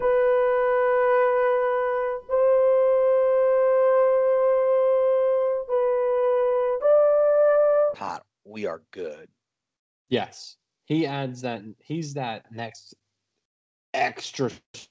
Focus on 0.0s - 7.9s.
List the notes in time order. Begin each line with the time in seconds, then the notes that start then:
0.00 B4
2.28 C5
5.68 B4
6.81 D5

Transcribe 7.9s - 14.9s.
hot, we are good. Yes, he adds that. He's that next extra